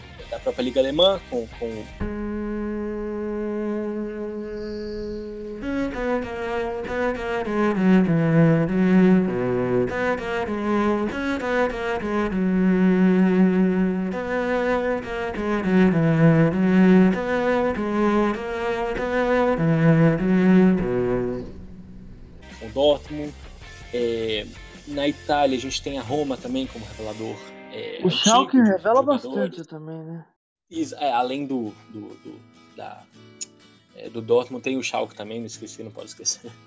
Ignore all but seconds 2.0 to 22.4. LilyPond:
\new Staff \with { instrumentName = "cello" } { \time 4/4 \tempo 4 = 99 gis1~ | gis2 cis'8 b8 ais4 | b8 ais8 gis8 fis8 e4 fis4 | b,4 b8 ais8 gis4 cis'8 b8 |
ais8 gis8 fis2. | b4. ais8 gis8 fis8 e4 | fis4 b4 gis4 ais4 | b4 e4 fis4 b,4 | }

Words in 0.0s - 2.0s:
Da própria Liga Alemã, com, com,